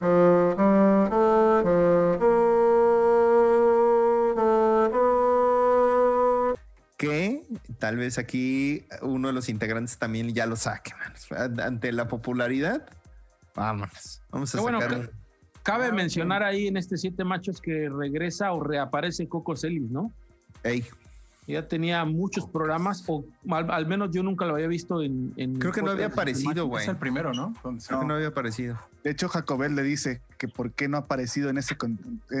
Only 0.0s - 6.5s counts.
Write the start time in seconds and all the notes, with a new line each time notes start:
0.00 F3
0.56 G3
1.09 A3
1.63 F3
2.19 A#3
4.35 A3
4.91 B3